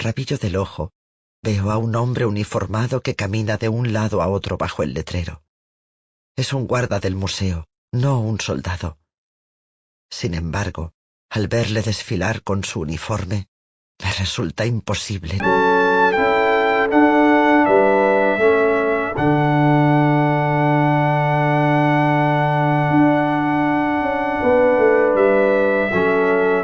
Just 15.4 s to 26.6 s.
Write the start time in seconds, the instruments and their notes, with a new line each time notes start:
15.40 tuba F#3, trombone C#4, horn A4, trumpet A5
16.12 tuba C#4, trombone E4, trumpet G5
16.89 trombone D4, tuba D4, trumpet F#5
17.65 tuba G3, horn B4, trumpet E5
18.37 tuba A3, trombone C#4, horn A4
19.16 tuba D3, trombone D4, trumpet F#5
22.90 tuba D4
24.01 tuba C#4
24.40 tuba B3, horn B4
24.77 tuba A3
25.14 tuba G3, trumpet E5
25.91 tuba F#3, trombone C#4, horn A4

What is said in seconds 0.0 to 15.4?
rabillo del ojo, veo a un hombre uniformado que camina de un lado a otro bajo el letrero. Es un guarda del museo, no un soldado. Sin embargo, al verle desfilar con su uniforme, me resulta imposible